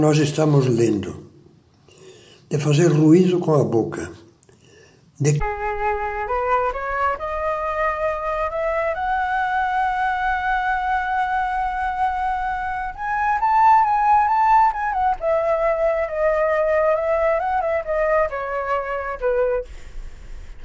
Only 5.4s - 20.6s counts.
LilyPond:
\new Staff \with { instrumentName = "flute" } { \time 4/4 \tempo 4 = 135 gis'2 b'4 cis''4 | dis''2. e''4 | fis''1~ | fis''1~ |
fis''4 gis''4 a''4 gis''4 | a''4 gis''8 fis''8 e''2 | dis''2 e''4 fis''8 e''8 | dis''4 cis''2 b'4 | }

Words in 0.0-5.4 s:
nós estamos lendo. De fazer ruído com a boca. De